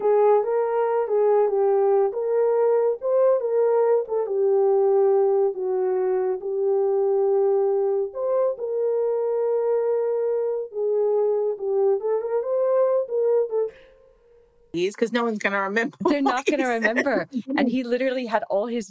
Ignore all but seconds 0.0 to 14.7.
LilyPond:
\new Staff \with { instrumentName = "horn" } { \time 4/4 \tempo 4 = 140 gis'4 ais'4. gis'4 g'8~ | g'4 ais'2 c''4 | ais'4. a'8 g'2~ | g'4 fis'2 g'4~ |
g'2. c''4 | ais'1~ | ais'4 gis'2 g'4 | a'8 ais'8 c''4. ais'4 a'8 | }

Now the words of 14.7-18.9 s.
years because no one's going to remember. They're not going to remember. and he literally had all his